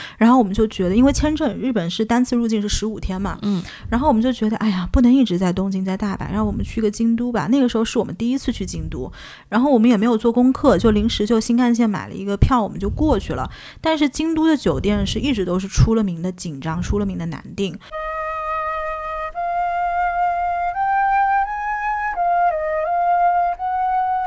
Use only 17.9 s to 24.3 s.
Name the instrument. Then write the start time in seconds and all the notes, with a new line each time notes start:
flute
17.90 D#5
19.33 F5
20.73 G5
21.44 G#5
22.15 F5
22.50 D#5
22.84 F5
23.56 F#5